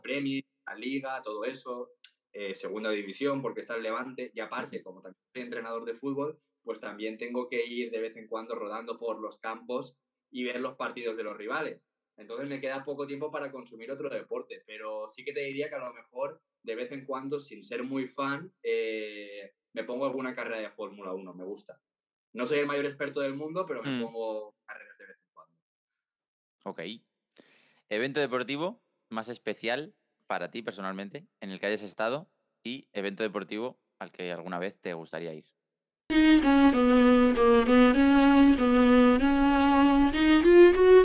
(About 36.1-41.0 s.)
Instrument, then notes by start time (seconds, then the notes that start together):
viola
36.10 D#4
36.43 C#4
36.73 B3
37.36 A#3
37.66 B3
37.94 C#4
38.58 B3
39.20 C#4
40.13 D#4
40.43 F4
40.74 F#4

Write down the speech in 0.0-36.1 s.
Premier, la Liga, todo eso, eh, Segunda División, porque está el Levante, y aparte, como también soy entrenador de fútbol, pues también tengo que ir de vez en cuando rodando por los campos y ver los partidos de los rivales. Entonces me queda poco tiempo para consumir otro deporte, pero sí que te diría que a lo mejor de vez en cuando, sin ser muy fan, eh, me pongo alguna carrera de Fórmula 1, me gusta. No soy el mayor experto del mundo, pero me mm. pongo carreras de vez en cuando. Ok. Evento deportivo más especial para ti personalmente en el que hayas estado y evento deportivo al que alguna vez te gustaría ir.